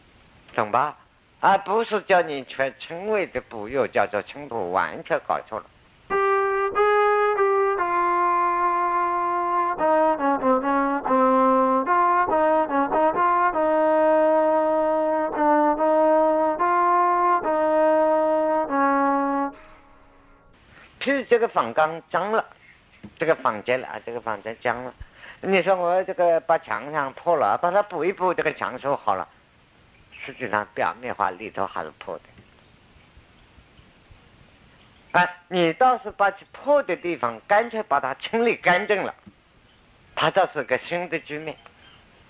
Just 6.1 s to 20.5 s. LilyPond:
\new Staff \with { instrumentName = "trombone" } { \time 4/4 \tempo 4 = 143 g'4. gis'4. g'4 | f'1~ | f'8. dis'4 cis'8 c'8 cis'4 c'16~ | c'4.~ c'16 f'4 dis'4 cis'16~ |
cis'16 dis'8 f'4 dis'2~ dis'16~ | dis'2 d'4 dis'4~ | dis'4 f'2 dis'4~ | dis'2 cis'2 | }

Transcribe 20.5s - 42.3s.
譬如这个房缸脏了，这个房间了啊，这个房间脏了，你说我这个把墙上破了，把它补一补，这个墙修好了，实际上表面化里头还是破的。哎，你倒是把破的地方干脆把它清理干净了，它倒是个新的局面。